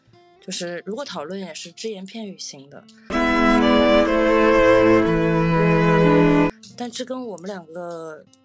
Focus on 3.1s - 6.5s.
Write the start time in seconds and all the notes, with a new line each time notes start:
3.10 G#3 B3 E4 E5
3.61 D5
4.05 A3 C5
4.56 A2
5.06 E3 B4
5.55 G#3
6.01 D4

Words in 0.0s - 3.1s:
就是如果讨论也是只言片语型的，